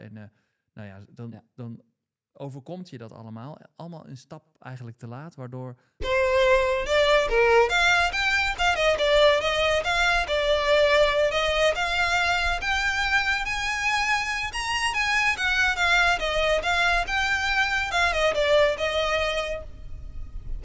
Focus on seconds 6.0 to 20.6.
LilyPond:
\new Staff \with { instrumentName = "violin" } { \time 4/4 \tempo 4 = 141 c''2 d''4 ais'4 | f''4 g''4 f''8 dis''8 d''4 | dis''4 f''4 d''2~ | d''8 dis''4 f''2 g''8~ |
g''4. gis''2~ gis''8 | ais''4 gis''4 fis''4 f''4 | dis''4 f''4 g''2 | f''8 dis''8 d''4 dis''2 | }